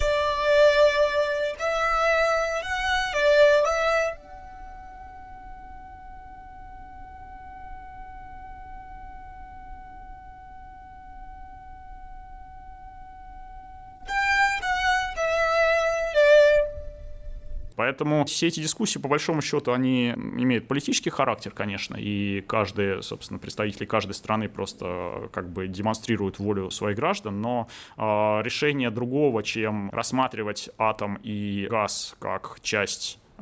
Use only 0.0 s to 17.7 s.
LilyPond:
\new Staff \with { instrumentName = "violin" } { \time 4/4 \tempo 4 = 115 d''2. e''4~ | e''4 fis''4 d''4 e''4 | fis''1~ | fis''1~ |
fis''1~ | fis''1~ | fis''2. g''4 | fis''4 e''2 d''4 | }